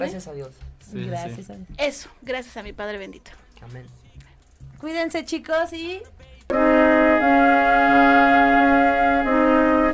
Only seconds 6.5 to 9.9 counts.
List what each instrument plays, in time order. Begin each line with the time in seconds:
6.50 bassoon C4, clarinet D#4, oboe G#4, flute D#5
7.20 bassoon C#4, clarinet C#4, flute F5
7.88 bassoon C#3
8.57 bassoon C#4
9.24 bassoon C4, clarinet D#4, flute D#5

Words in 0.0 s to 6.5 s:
gracias a Dios. Sí, gracias. sí. a- Eso, gracias a mi Padre bendito. Amén. Cuídense, chicos, y